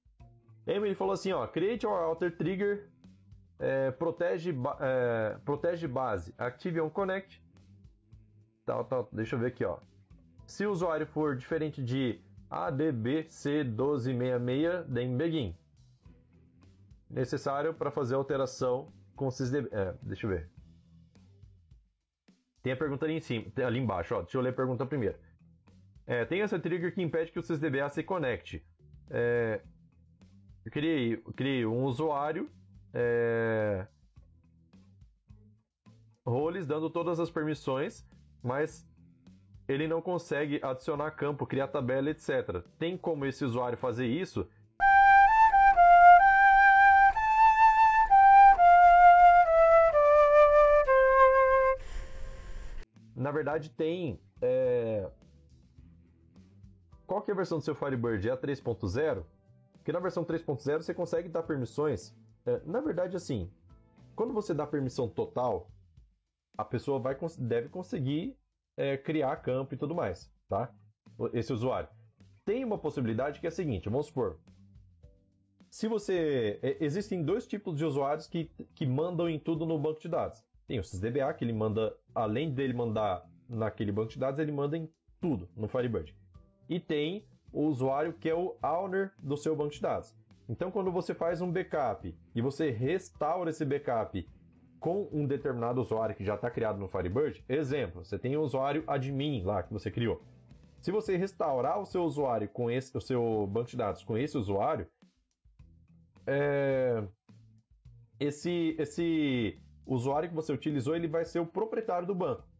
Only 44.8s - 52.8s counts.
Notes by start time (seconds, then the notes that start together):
44.80 G5
45.27 A5
45.51 G5
45.75 F5
46.19 G5
47.14 A5
48.09 G5
48.56 F5
49.45 E5
49.92 D5
50.86 C5